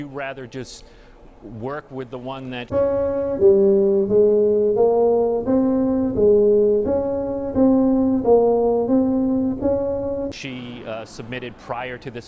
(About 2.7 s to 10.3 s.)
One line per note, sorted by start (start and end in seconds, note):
2.70 3.39 C#4
3.39 4.08 G3
4.08 4.76 G#3
4.76 5.45 A#3
5.46 6.15 C4
6.15 6.84 G#3
6.85 7.54 C#4
7.54 8.23 C4
8.24 8.88 A#3
8.88 9.57 C4
9.61 10.30 C#4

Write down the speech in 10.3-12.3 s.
she uh, submitted prior to this